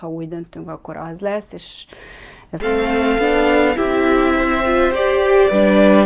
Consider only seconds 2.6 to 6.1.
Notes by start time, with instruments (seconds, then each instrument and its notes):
2.60 cello A3, viola C4, violin A4 F5
3.18 cello B3, viola D4
3.75 cello C4, viola E4, violin G4 E5
4.35 violin C5
4.65 viola F4
4.90 cello G4, viola G4, violin D5
5.49 cello G3, viola D4, violin B4